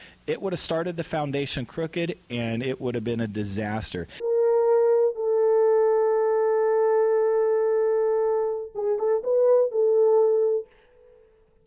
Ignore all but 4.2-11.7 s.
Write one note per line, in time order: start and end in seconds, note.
4.20 5.15 A#4
5.15 8.72 A4
8.75 8.98 G#4
8.98 9.22 A4
9.23 9.71 B4
9.71 10.66 A4